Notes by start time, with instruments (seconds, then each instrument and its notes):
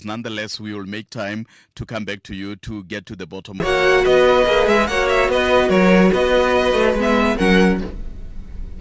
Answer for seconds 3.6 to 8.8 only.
3.60 cello A#3, viola F#4, violin C#5 F#5
4.04 cello B3, violin B4 D#5
4.45 cello A#3, viola G#4
4.67 cello G#3, violin E5
4.87 cello A#3, viola F#4, violin C#5 F#5
5.08 violin E5
5.28 cello B3, violin B4 D#5
5.69 cello F#3, violin A#4 C#5
6.12 cello B3, violin B4 D#5
6.73 cello A3
6.94 cello G#3, viola B3
7.01 violin E5
7.36 cello F#3, viola C#4, violin A#4 F#5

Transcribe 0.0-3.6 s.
Nonetheless, we will make time to come back to you to get to the bottom